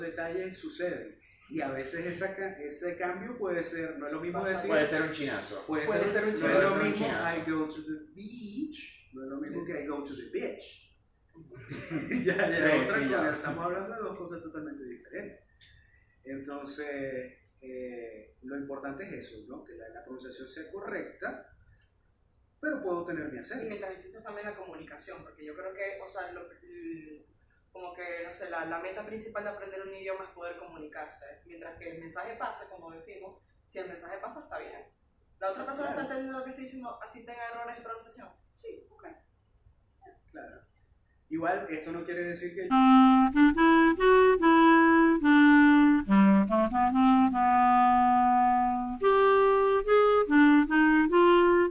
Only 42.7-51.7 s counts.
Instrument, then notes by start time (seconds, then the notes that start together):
clarinet
42.70 C4
43.33 D4
43.54 E4
43.97 F#4
44.38 E4
45.20 D4
46.05 G3
46.47 A3
46.70 B3
46.91 C4
47.31 B3
49.00 G4
49.84 G#4
50.26 D4
50.66 D#4
51.08 F4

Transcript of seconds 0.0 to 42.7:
detalles suceden. Y a veces esa, ese cambio puede ser, no es lo mismo decir... Puede ser un chinazo. Puede, ser, un chinazo. No es lo mismo I go to the beach, no es lo mismo que I go to the beach. ya, ya, ya. Estamos hablando de dos cosas totalmente diferentes. Entonces, eh, lo importante es eso, ¿no? que la, pronunciación sea correcta, pero puedo tener mi acento. Y mientras existe también la comunicación, porque yo creo que, o sea, como que, no sé, la, la, meta principal de aprender un idioma es poder comunicarse. Mientras que el mensaje pase, como decimos, si el mensaje pasa, está bien. ¿La otra persona está entendiendo lo que estoy diciendo, así tenga errores de pronunciación? Sí, ok. Claro. Igual, esto no quiere decir que